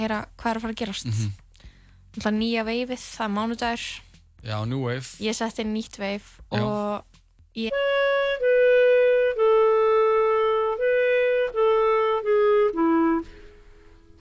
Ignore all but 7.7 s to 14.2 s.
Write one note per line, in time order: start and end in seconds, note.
7.70 8.40 C#5
8.40 9.36 B4
9.36 10.78 A4
10.78 11.50 B4
11.54 12.23 A4
12.23 12.71 G#4
12.73 13.21 E4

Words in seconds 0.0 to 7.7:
heyra hvað er að fara að gerast. Mm nýja veifið, það er mánudagur. Já, New Wave. ég setti nýtt veif Já. og ég